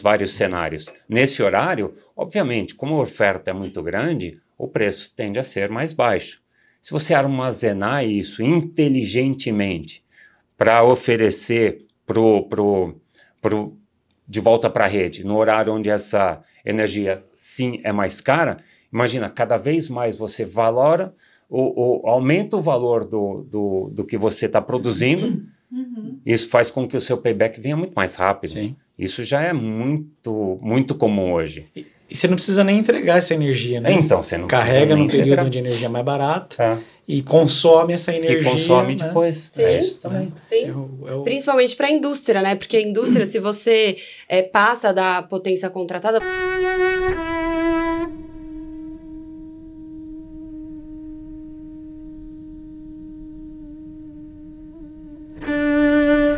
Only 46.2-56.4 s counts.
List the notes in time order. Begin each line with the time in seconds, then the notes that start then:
46.20 F#4
47.13 E4
48.04 D#4
55.46 D4